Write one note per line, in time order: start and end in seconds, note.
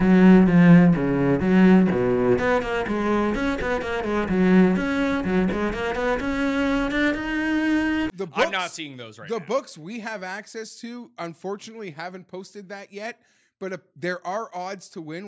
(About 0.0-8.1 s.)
0.00 0.47 F#3
0.47 0.94 F3
0.95 1.40 C#3
1.40 1.87 F#3
1.91 2.39 B2
2.39 2.61 B3
2.61 2.85 A#3
2.87 3.34 G#3
3.34 3.58 C#4
3.61 3.81 B3
3.81 4.04 A#3
4.04 4.27 G#3
4.29 4.76 F#3
4.76 5.24 C#4
5.24 5.48 F#3
5.51 5.73 G#3
5.73 5.95 A#3
5.95 6.19 B3
6.19 6.91 C#4
6.91 7.14 D4
7.14 8.09 D#4